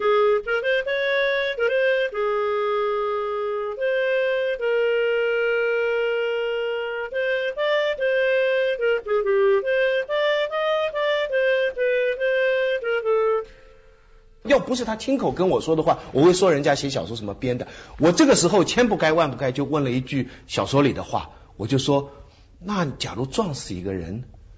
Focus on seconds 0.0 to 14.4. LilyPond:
\new Staff \with { instrumentName = "clarinet" } { \time 4/4 \tempo 4 = 143 gis'4 ais'8 c''8 cis''4.~ cis''16 ais'16 | c''4 gis'2.~ | gis'4 c''2 ais'4~ | ais'1~ |
ais'4 c''4 d''4 c''4~ | c''4 ais'8 gis'8 g'4 c''4 | d''4 dis''4 d''4 c''4 | b'4 c''4. ais'8 a'4 | }